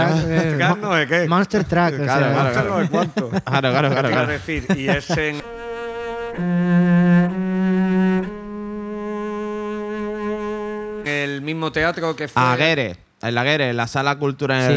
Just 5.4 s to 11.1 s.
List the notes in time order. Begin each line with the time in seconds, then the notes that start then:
5.40 A#3
6.37 F3
7.30 F#3
8.24 G#3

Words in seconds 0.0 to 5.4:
track, eh, Track no sé qué. Monster Track. o Claro, sea, claro, Esto no es cuánto. Claro, claro, claro. Quiero claro. decir, y es en